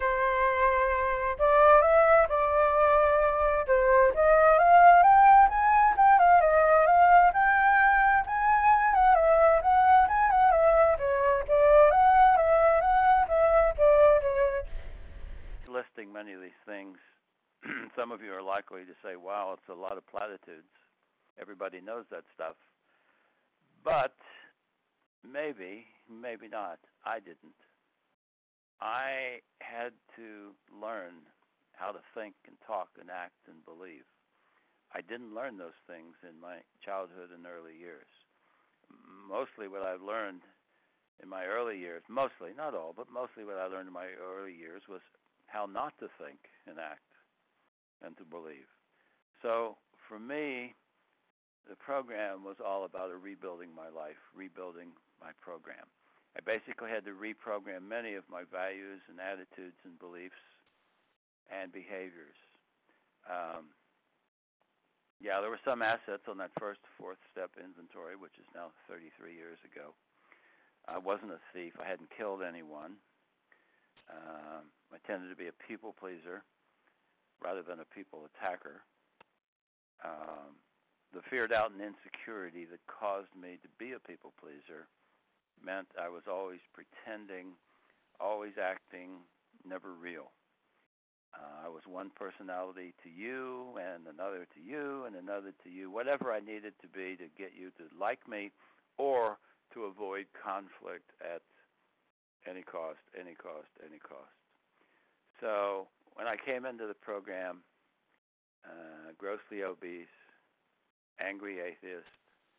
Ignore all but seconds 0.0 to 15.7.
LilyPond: \new Staff \with { instrumentName = "flute" } { \time 4/4 \tempo 4 = 131 c''2. d''4 | e''4 d''2. | c''4 dis''4 f''4 g''4 | gis''4 g''8 f''8 dis''4 f''4 |
g''2 gis''4. fis''8 | e''4 fis''4 gis''8 fis''8 e''4 | cis''4 d''4 fis''4 e''4 | fis''4 e''4 d''4 cis''4 | }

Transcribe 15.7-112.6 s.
listing many of these things, some of you are likely to say, "Wow, it's a lot of platitudes." Everybody knows that stuff, but maybe, maybe not. I didn't. I had to learn how to think and talk and act and believe. I didn't learn those things in my childhood and early years. Mostly what I learned in my early years, mostly, not all, but mostly what I learned in my early years was how not to think and act and to believe. So for me, the program was all about rebuilding my life, rebuilding my program. I basically had to reprogram many of my values and attitudes and beliefs and behaviors. Um, yeah, there were some assets on that first fourth step inventory, which is now 33 years ago. I wasn't a thief. I hadn't killed anyone. Um, I tended to be a people pleaser rather than a people attacker. Um, the fear, doubt, and insecurity that caused me to be a people pleaser meant I was always pretending, always acting, never real. Uh, I was one personality to you, and another to you, and another to you, whatever I needed to be to get you to like me or to avoid conflict at any cost, any cost, any cost. So when I came into the program, uh, grossly obese, angry atheist,